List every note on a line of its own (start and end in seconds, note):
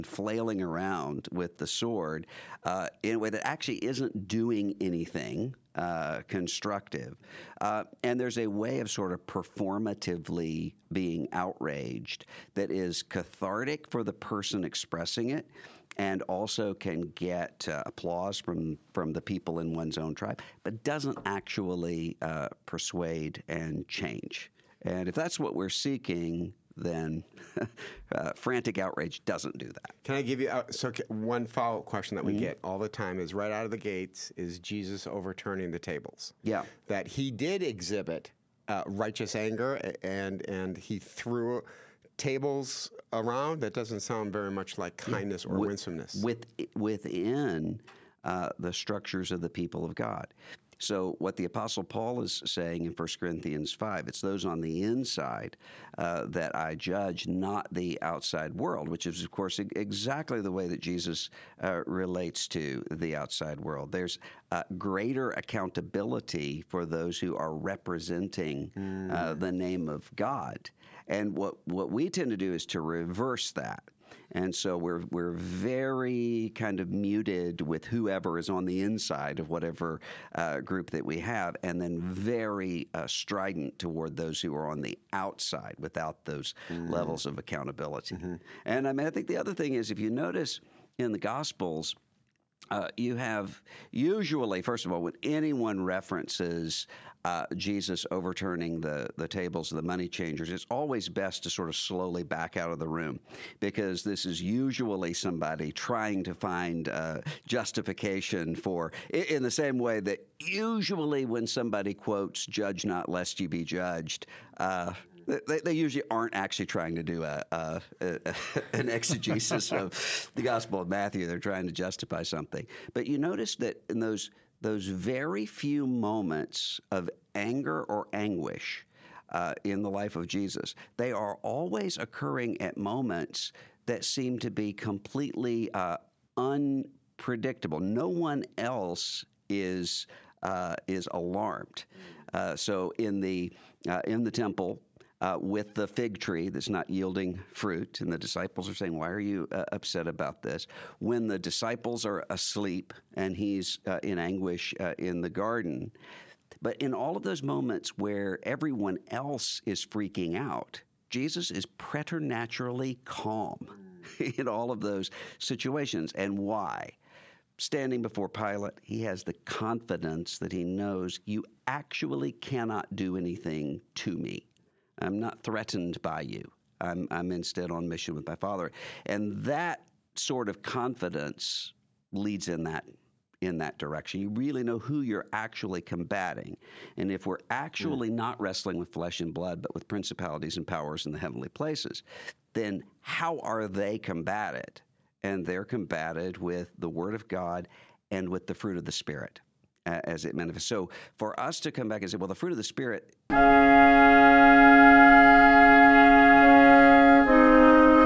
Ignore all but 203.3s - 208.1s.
203.30 206.40 C#3
203.30 207.26 C#4
203.30 208.05 G#4
203.30 207.26 F5
206.40 207.23 C#4
207.25 208.05 C4
207.25 208.05 D#4
207.25 208.05 D#5